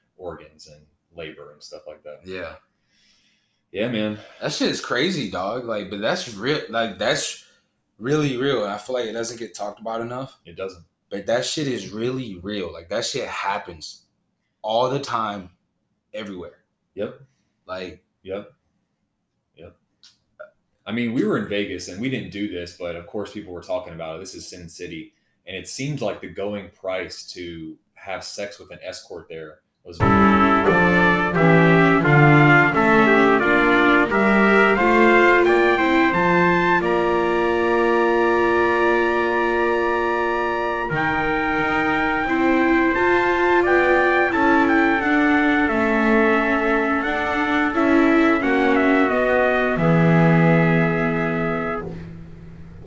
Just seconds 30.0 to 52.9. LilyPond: <<
  \new Staff \with { instrumentName = "trumpet" } { \time 4/4 \tempo 4 = 88 a'4 d''4 e''4 f''4 | e''4 d''4 e''4 f''4 | g''4 a''4 ais''2~ | ais''1 |
g''2. a''4 | g''4 a''8 g''8 fis''4 e''4~ | e''4 fis''4 e''4 fis''8 e''8 | dis''4 e''2. | }
  \new Staff \with { instrumentName = "trumpet" } { \time 4/4 e'4 a'4 g'4 f'4 | a'8 g'8 f'4 ais'4 c''4 | d''8 c''4. d''2~ | d''1 |
ais'2 c''2 | d''4 a'2.~ | a'2. fis'4~ | fis'4 gis'2. | }
  \new Staff \with { instrumentName = "viola" } { \time 4/4 cis'4 d'4 cis'4 d'4 | cis'4 d'4 g'4 f'4~ | f'8 e'8 f'2.~ | f'1 |
dis'2 e'4 f'4~ | f'4 e'4 d'4 cis'4~ | cis'4 d'4 e'4 cis'4 | b1 | }
  \new Staff \with { instrumentName = "double bass" } { \time 4/4 g4 f4 e4 d4 | a4 ais4 g4 a4 | ais8 c'8 f4 ais2~ | ais1 |
dis4 dis'4 c'4 f'4 | b4 cis'4 d'4 a4~ | a4 d'4 cis'4 ais4 | b4 e2. | }
>>